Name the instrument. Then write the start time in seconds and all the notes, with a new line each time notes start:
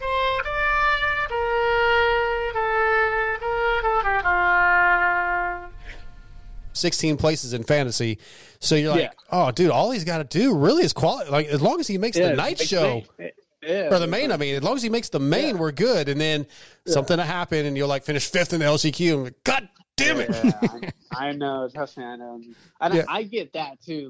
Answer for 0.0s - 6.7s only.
oboe
0.00 C5
0.44 D5
1.29 A#4
2.53 A4
3.41 A#4
3.82 A4
4.03 G4
4.22 F4